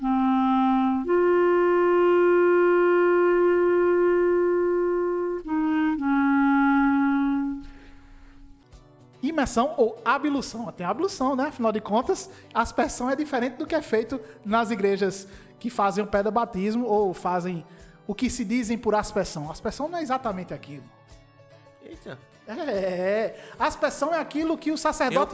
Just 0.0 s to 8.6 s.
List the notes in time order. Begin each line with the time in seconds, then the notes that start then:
0.00 C4
1.04 F4
5.44 D#4
5.96 C#4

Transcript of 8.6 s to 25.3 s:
imersão ou ablução. Tem ablução, né? Afinal de contas, aspersão é diferente do que é feito nas igrejas que fazem o pé do batismo ou fazem o que se dizem por aspersão. Aspersão não é exatamente aquilo. Eita. É, aspersão é aquilo que o Eu sacerdote.